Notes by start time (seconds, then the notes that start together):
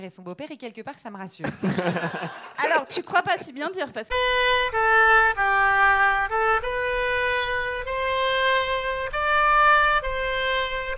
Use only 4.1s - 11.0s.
4.10 B4
4.72 A4
5.36 G4
6.29 A4
6.62 B4
7.85 C5
9.12 D5
10.02 C5